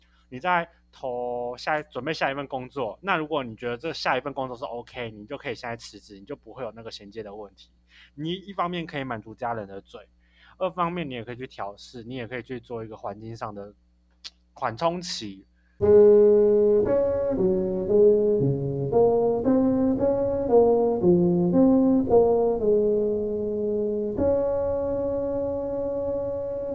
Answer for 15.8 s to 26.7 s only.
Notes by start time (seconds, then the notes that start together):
15.80 G#3
16.85 C#4
17.37 F#3
17.88 G#3
18.40 C#3
18.91 A#3
19.44 C4
19.98 C#4
20.48 A#3
21.01 F3
21.52 C4
22.09 A#3
22.59 G#3
24.17 C#4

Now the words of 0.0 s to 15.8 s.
你在投下准备下一份工作，那如果你觉得这下一份工作是 OK，你就可以现在辞职，你就不会有那个衔接的问题。你一方面可以满足家人的嘴，二方面你也可以去调试，你也可以去做一个环境上的缓冲期，